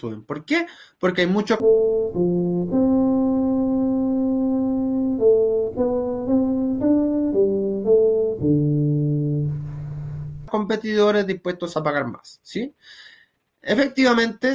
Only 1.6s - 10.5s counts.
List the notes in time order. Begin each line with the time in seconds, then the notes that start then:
1.60 A3
2.14 F3
2.71 C4
5.19 A3
5.76 B3
6.27 C4
6.80 D4
7.33 G3
7.84 A3
8.40 D3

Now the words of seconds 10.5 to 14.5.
competidores dispuestos a pagar más, ¿sí? Efectivamente,